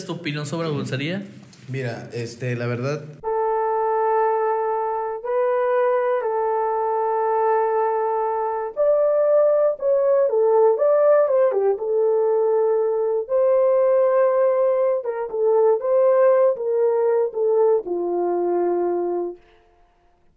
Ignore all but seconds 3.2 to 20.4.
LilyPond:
\new Staff \with { instrumentName = "horn" } { \time 4/4 \tempo 4 = 119 a'1 | b'2 a'2~ | a'2. d''4~ | d''4 cis''4 a'4 d''4 |
c''8 g'8 a'2. | c''2.~ c''8 ais'8 | a'4 c''4. ais'4. | a'4 f'2. | }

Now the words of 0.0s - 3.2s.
tu opinión sobre la dulcería. Mira, este, la verdad,